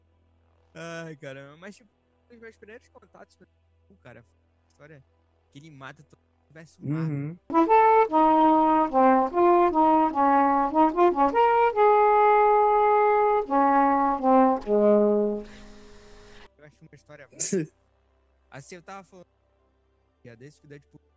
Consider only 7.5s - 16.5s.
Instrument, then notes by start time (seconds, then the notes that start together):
saxophone
7.50 E4
7.66 A4
8.08 D#4
8.89 C4
9.31 F4
9.71 D#4
10.10 C#4
10.71 D#4
10.92 F4
11.11 C#4
11.32 A#4
11.72 G#4
13.45 C#4
14.19 C4
14.63 G#3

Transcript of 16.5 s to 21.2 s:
Eu acho uma história Assim, eu tava falando é desse que o Deadpool